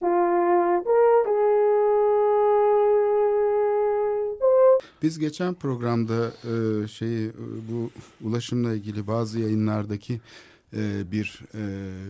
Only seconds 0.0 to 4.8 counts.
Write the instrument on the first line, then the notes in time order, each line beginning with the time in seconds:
horn
0.01 F4
0.85 A#4
1.25 G#4
4.40 C5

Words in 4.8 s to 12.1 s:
biz geçen programda e, şeyi e, bu ulaşımla ilgili bazı yayınlardaki e, bir e,